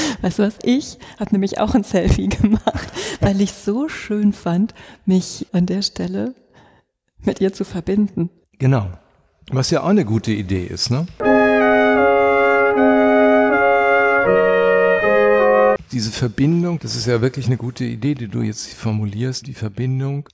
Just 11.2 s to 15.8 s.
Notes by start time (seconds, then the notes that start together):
11.20 C4 G#4 D#5 G#5
11.61 F#5
11.96 C#4 C#5 F5
12.74 C4 D#5 F#5
13.48 C#4 C#5 F5
14.23 F#3 A#4 D#5
15.01 G#3 G#4 C5
15.39 F#4